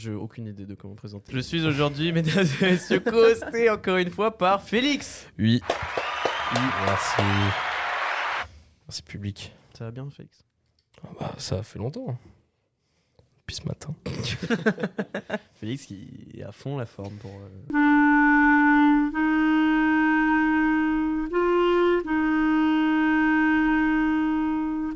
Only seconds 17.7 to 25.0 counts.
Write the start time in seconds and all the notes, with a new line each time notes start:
17.70 D4
19.11 D#4
21.30 F4
22.04 D#4